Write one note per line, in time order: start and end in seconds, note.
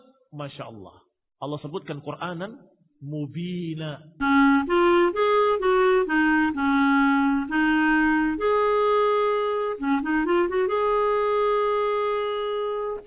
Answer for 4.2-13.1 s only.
4.20 4.65 C#4
4.66 5.13 F4
5.13 5.59 G#4
5.59 6.05 F#4
6.06 6.52 D#4
6.53 7.46 C#4
7.48 8.37 D#4
8.37 9.77 G#4
9.78 10.01 C#4
10.02 10.25 D#4
10.25 10.48 F4
10.49 10.67 F#4
10.67 13.00 G#4